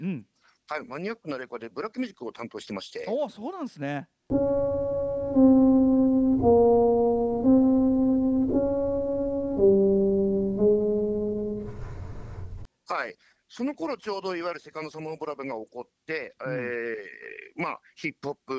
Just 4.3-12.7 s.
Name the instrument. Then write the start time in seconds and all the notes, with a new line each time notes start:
tuba
4.30 C#4
5.33 C4
6.42 A#3
7.43 C4
8.52 C#4
9.57 G3
10.57 G#3